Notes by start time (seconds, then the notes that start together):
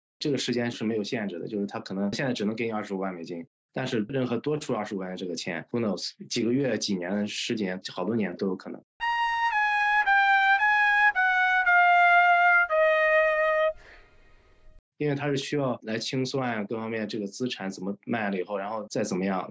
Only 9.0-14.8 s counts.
9.00 A#5
9.51 G#5
10.05 G5
10.58 G#5
11.14 F#5
11.65 F5
12.69 D#5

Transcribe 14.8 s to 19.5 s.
因为他是需要来清算各方面这个资产怎么卖了以后，然后再怎么样。